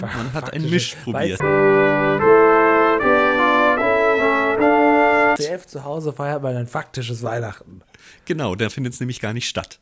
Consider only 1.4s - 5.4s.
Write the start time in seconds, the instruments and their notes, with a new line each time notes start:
1.40 tuba G3, horn D4, trombone G4, trumpet B4
2.18 tuba A3, horn E4, trombone A4, trumpet C5
2.99 tuba B3, horn D4, trombone G4, trumpet D5
3.38 trombone F4
3.77 tuba C#4, trombone E4, horn A4, trumpet E5
4.17 tuba A3, trombone C#4
4.57 tuba D4, trombone D4, trumpet F5